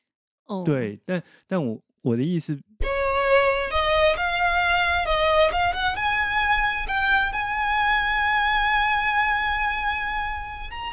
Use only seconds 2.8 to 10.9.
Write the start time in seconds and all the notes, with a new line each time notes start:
2.83 C#5
3.70 D#5
4.16 F5
5.05 D#5
5.51 F5
5.73 F#5
5.96 G#5
6.87 G5
7.32 G#5
10.70 A#5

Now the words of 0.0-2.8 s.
哦，对，但但我我的意思